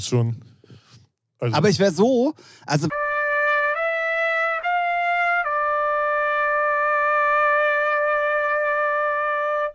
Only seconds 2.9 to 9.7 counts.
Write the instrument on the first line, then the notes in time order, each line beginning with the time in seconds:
trumpet
2.90 D5
3.75 E5
4.63 F5
5.44 D5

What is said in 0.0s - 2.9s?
schon. Also, Aber ich wäre so, also